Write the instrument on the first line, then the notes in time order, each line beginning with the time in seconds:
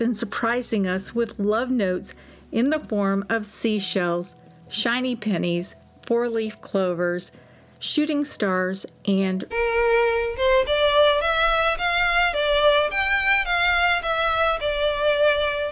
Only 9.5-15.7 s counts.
violin
9.51 A#4
10.36 C5
10.66 D5
11.21 E5
11.77 F5
12.33 D5
12.90 G5
13.45 F5
14.02 E5
14.60 D5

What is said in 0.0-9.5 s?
in surprising us with love notes in the form of seashells, shiny pennies, four leaf clovers, shooting stars, and